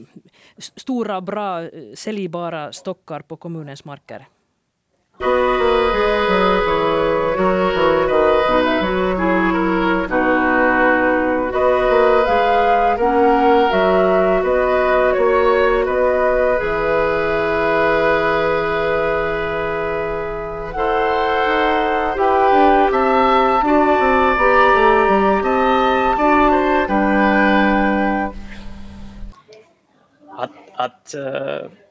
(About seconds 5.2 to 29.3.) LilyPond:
<<
  \new Staff \with { instrumentName = "flute" } { \time 4/4 \tempo 4 = 83 dis''2 cis''2 | dis''8. e''16 cis''4.~ cis''16 b'4~ b'16~ | b'8. dis''4 f''4 fis''4 e''16~ | e''8. dis''4 cis''4 dis''4 e''16~ |
e''1~ | e''4. fis''2 g''8~ | g''8 a''2 ais''4. | a''2 g''2 | }
  \new Staff \with { instrumentName = "oboe" } { \time 4/4 b'2. ais'4 | b'4. gis'8 ais'8. fis'4~ fis'16~ | fis'8. b'2 ais'4~ ais'16~ | ais'8. b'4 cis''4 b'4~ b'16~ |
b'1~ | b'4. c''2 b'8~ | b'8 e''4 d''2~ d''8 | dis''4 d''8 c''8 b'2 | }
  \new Staff \with { instrumentName = "clarinet" } { \time 4/4 fis'4 gis'2 fis'4~ | fis'8 dis'8 fis'8 e'4~ e'16 dis'4~ dis'16~ | dis'8. fis'4 gis'4 cis'4 fis'16~ | fis'2.~ fis'8. gis'16~ |
gis'1~ | gis'4. a'2 g'8~ | g'4. fis'4 g'4.~ | g'4 fis'4 d'2 | }
  \new Staff \with { instrumentName = "bassoon" } { \time 4/4 b8 ais8 gis8 fis8 e4 fis8 e8 | dis8 b,8 fis4.~ fis16 b,4~ b,16~ | b,8. b8 ais8 gis4 ais4 fis16~ | fis8. b4 ais4 b4 e16~ |
e1~ | e4. e'4 dis'4 e'8 | d'8 c'4 d'8 c'8 b8 a8 g8 | c'4 d'4 g2 | }
>>